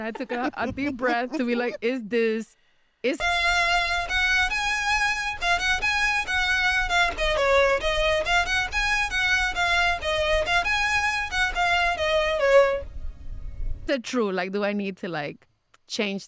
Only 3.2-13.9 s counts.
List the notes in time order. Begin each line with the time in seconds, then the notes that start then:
3.20 F5
4.09 F#5
4.49 G#5
5.41 F5
5.59 F#5
5.81 G#5
6.27 F#5
6.89 F5
7.18 D#5
7.36 C#5
7.80 D#5
8.25 F5
8.45 F#5
8.72 G#5
9.10 F#5
9.54 F5
10.01 D#5
10.46 F5
10.64 G#5
11.30 F#5
11.55 F5
11.97 D#5
12.39 C#5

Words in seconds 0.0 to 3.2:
I took a, a deep breath to be like, is this, is